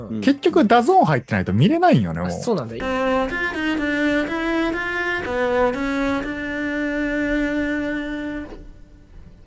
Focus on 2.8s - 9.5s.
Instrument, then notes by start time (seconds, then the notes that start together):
cello
2.80 C4
3.29 F4
3.54 D#4
3.77 D4
4.27 E4
4.73 F4
5.25 B3
5.74 C#4
6.23 D4